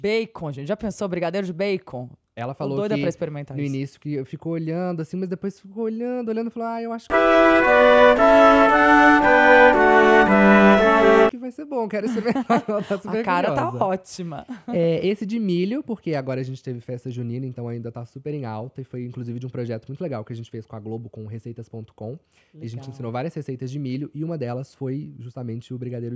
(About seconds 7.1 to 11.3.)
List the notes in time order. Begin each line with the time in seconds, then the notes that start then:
7.10 E4 G4 B4 E5
7.62 B3 F#4 D5
8.17 C#4 E4 A4 E5
8.68 D4 F#5
9.21 B3 B4 G5
9.73 A3 F#4 F#5
10.27 G3 B4 E5
10.78 A3 C#4 A4
11.02 G4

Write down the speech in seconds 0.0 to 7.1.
Bacon, gente. Já pensou brigadeiro de bacon? Ela Tô falou doida que pra experimentar no isso. início que ficou olhando assim, mas depois ficou olhando, olhando e falou: "Ah, eu acho